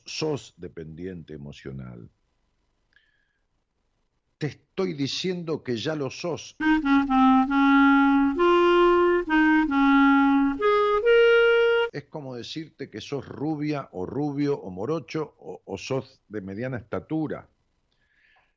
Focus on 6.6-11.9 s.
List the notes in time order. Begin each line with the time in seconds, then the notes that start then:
6.60 D#4
6.82 C#4
7.07 C4
7.47 C#4
8.35 F4
9.26 D#4
9.67 C#4
10.58 G#4
11.02 A#4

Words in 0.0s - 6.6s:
sos dependiente emocional, te estoy diciendo que ya lo sos.